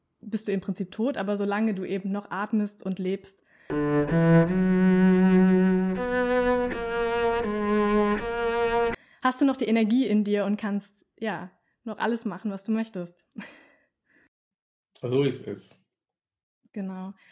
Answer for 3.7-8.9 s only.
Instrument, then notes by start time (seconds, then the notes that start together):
cello
3.70 D3
4.10 E3
4.47 F#3
5.95 B3
6.72 A#3
7.43 G#3
8.18 A#3